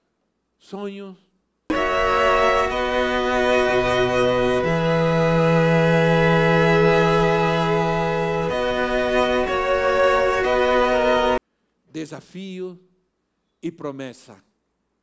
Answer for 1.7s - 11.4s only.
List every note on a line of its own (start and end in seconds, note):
1.70 2.70 A#3
1.70 4.64 F#4
1.70 2.67 C#5
1.70 2.70 E5
2.70 3.66 B3
2.70 9.46 B4
2.70 4.63 D#5
3.68 4.63 B2
4.63 8.49 E3
4.63 8.51 G#4
4.63 8.49 E5
8.49 9.45 B3
8.49 11.38 F#4
8.49 9.46 D#5
9.46 10.43 A#3
9.46 10.43 C#5
10.43 11.38 B3
10.43 10.91 B4
10.43 11.38 D#5
10.91 11.38 A#4